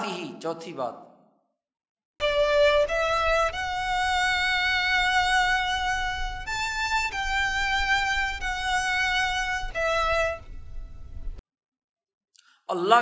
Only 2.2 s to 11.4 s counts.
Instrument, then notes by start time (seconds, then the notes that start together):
violin
2.20 D5
2.88 E5
3.52 F#5
6.46 A5
7.11 G5
8.40 F#5
9.74 E5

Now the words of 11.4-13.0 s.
اللہ